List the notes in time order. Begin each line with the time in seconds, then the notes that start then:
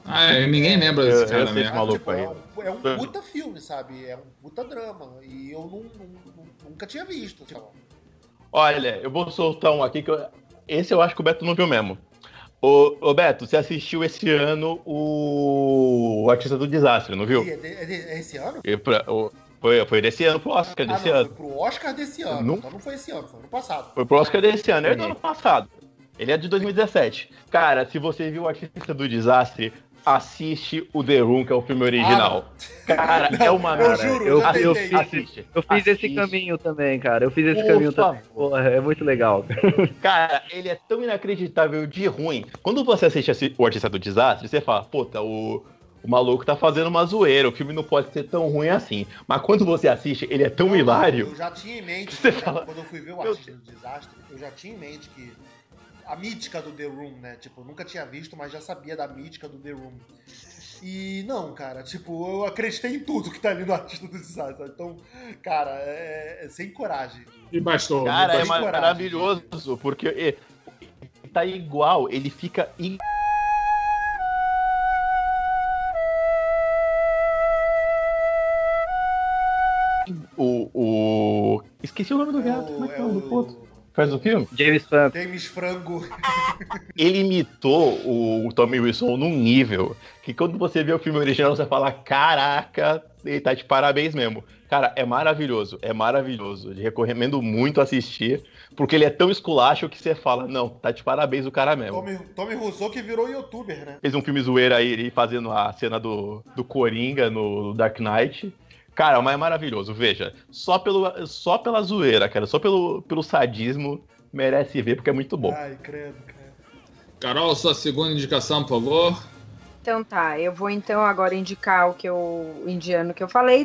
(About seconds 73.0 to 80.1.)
73.00 G#5
74.17 F#5
75.93 E5
78.86 F#5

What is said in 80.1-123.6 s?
o, o. Esqueci o nome do É gato, o, como é que é é o nome do puto? Faz o filme? James Franco. James Frango. Ele imitou o, o Tommy Wilson num nível que quando você vê o filme original, você fala: caraca, ele tá de parabéns mesmo. Cara, é maravilhoso, é maravilhoso. Eu recomendo muito assistir, porque ele é tão esculacho que você fala: não, tá de parabéns o cara mesmo. Tommy, Tommy Rousseau que virou youtuber, né? Fez um filme zoeira aí, ele fazendo a cena do, do Coringa no Dark Knight. Cara, mas é maravilhoso. Veja, só, pelo, só pela zoeira, cara, só pelo, pelo sadismo, merece ver, porque é muito bom. Ai, credo, cara. Carol, sua segunda indicação, por favor. Então tá, eu vou então agora indicar o que eu, o indiano que eu falei,